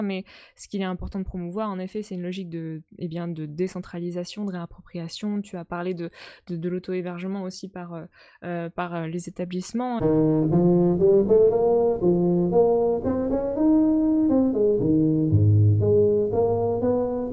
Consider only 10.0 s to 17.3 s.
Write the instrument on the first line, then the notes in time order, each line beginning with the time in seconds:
tuba
10.00 D#3
10.51 F3
10.99 G3
11.28 A3
11.50 A#3
12.01 F3
12.51 A#3
13.04 C4
13.30 C#4
13.55 D#4
14.29 C4
14.53 G#3
14.80 D#3
15.30 G#2
15.80 G#3
16.32 A#3
16.81 B3